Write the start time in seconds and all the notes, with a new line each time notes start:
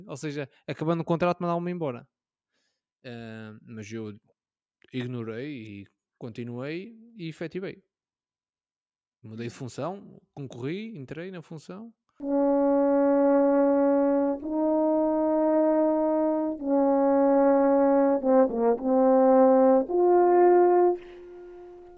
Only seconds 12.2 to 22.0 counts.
12.20 C#4
14.42 D#4
16.59 C#4
18.20 C4
18.50 A#3
18.77 C4
19.88 F4